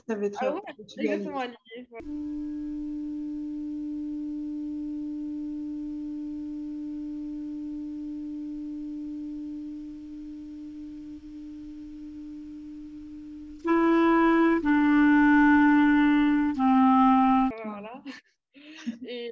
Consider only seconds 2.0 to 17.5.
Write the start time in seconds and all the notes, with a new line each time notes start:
2.00 D4
13.64 E4
14.62 D4
16.55 C4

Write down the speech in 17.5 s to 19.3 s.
Voilà. et